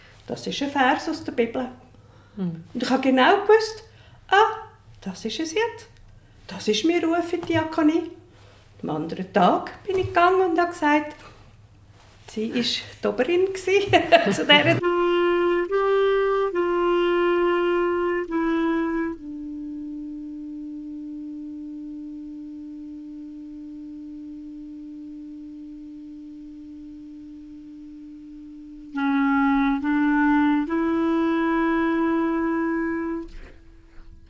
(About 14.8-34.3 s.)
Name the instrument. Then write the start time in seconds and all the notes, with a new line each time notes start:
clarinet
14.80 F4
15.69 G4
16.52 F4
18.28 E4
19.15 D4
28.93 C#4
29.80 D4
30.67 E4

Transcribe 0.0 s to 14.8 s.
Das ist ein Vers aus der Bibel. Hm. Und ich habe genau gewusst, ah, das ist es jetzt. Das ist mein Ruf in die Diakonie. Am anderen Tag bin ich gegangen und habe gesagt, sie war die Oberin zu dieser